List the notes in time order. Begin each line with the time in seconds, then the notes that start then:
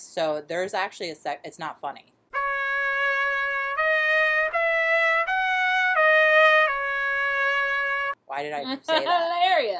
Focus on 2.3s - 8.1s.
2.33 C#5
3.76 D#5
4.52 E5
5.26 F#5
5.96 D#5
6.67 C#5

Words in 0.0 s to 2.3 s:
So there's actually a sec. It's not funny.